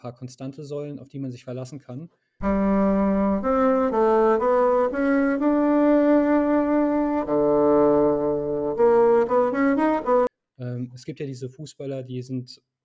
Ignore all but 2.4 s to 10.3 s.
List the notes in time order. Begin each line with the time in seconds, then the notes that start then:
2.42 G3
3.42 C4
3.91 A3
4.39 B3
4.92 C#4
5.39 D4
7.26 D3
8.76 A#3
9.27 B3
9.51 C#4
9.76 D#4
10.04 B3